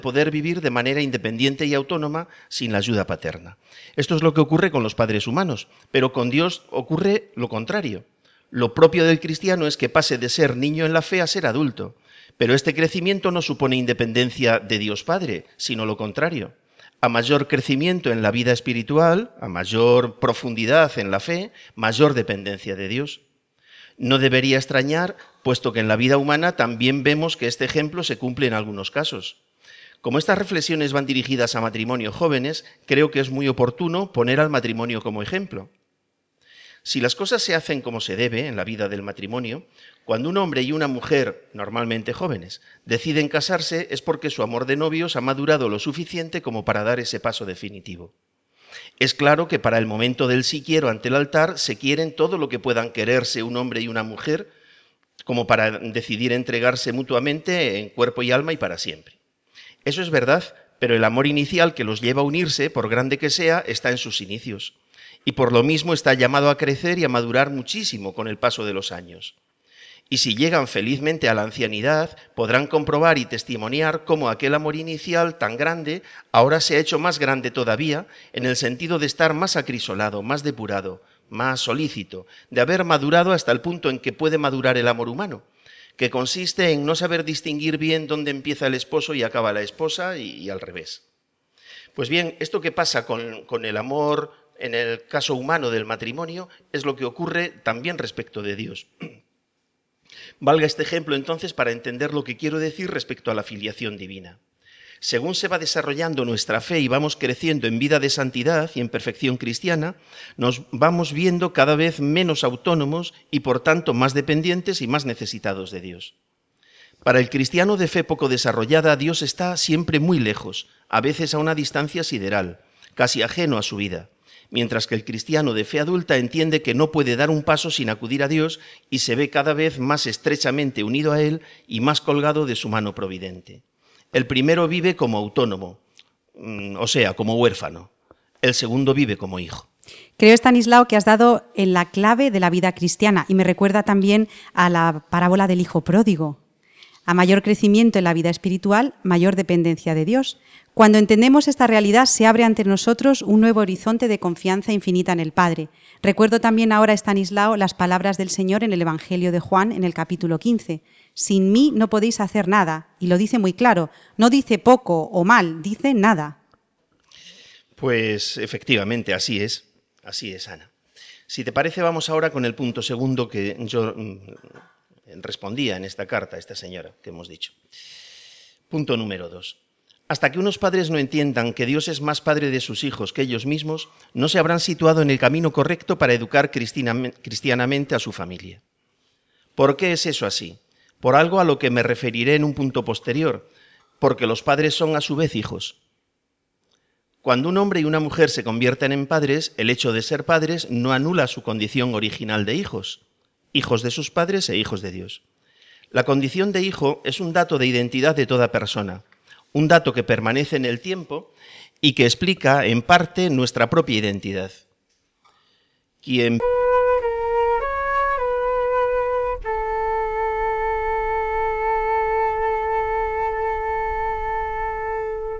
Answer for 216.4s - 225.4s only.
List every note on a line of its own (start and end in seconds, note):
216.40 217.00 B4
217.01 217.60 A#4
217.60 218.17 C#5
218.17 219.37 B4
219.44 225.40 A4